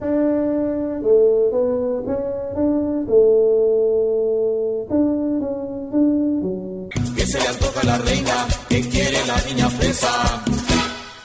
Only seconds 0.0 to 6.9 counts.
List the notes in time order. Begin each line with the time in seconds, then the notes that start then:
0.00 D4
1.02 A3
1.51 B3
2.06 C#4
2.55 D4
3.08 A3
4.90 D4
5.40 C#4
5.91 D4
6.41 F#3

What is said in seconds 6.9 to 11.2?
Que se le antoja la reina, que quiere la niña fresa.